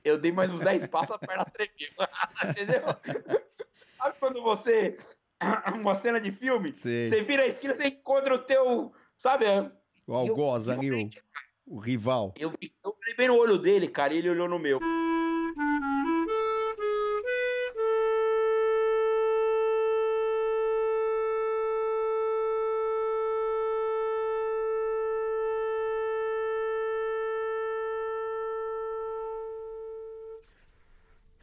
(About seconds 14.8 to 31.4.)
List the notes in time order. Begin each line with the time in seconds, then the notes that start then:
14.80 E4
15.56 D4
15.80 C#4
16.04 E4
16.26 A4
16.77 G#4
17.23 B4
17.74 A4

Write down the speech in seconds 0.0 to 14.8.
Eu dei mais uns 10 passos, a perna tremeu. Entendeu? Sabe quando você. Uma cena de filme, você vira a esquina, você encontra o teu. Sabe? O algoz ali, o, o rival. Eu, eu olhei bem no olho dele, cara, e ele olhou no meu.